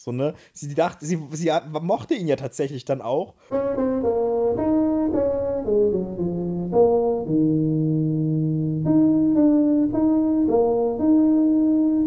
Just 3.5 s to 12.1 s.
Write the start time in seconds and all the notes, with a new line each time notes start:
3.51 C#4
3.76 C4
4.03 A#3
4.57 D#4
5.13 C#4
5.65 G#3
5.91 F#3
6.18 F3
6.72 A#3
7.25 D#3
8.85 D#4
9.35 D4
9.93 D#4
10.48 A#3
10.99 D#4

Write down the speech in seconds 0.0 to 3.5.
So, ne? Sie dachte, sie, sie mochte ihn ja tatsächlich dann auch.